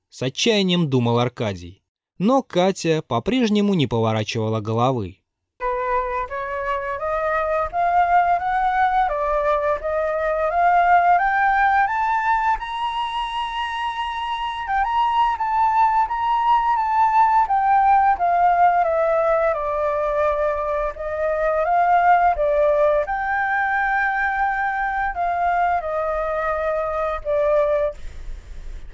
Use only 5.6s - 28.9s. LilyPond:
\new Staff \with { instrumentName = "flute" } { \time 4/4 \tempo 4 = 86 b'4 cis''4 dis''4 f''4 | fis''4 d''4 dis''4 f''4 | g''4 a''4 ais''2~ | ais''4 g''16 ais''8. a''4 ais''4 |
a''4 g''4 f''4 e''4 | d''2 dis''4 f''4 | d''4 g''2. | f''4 dis''2 d''4 | }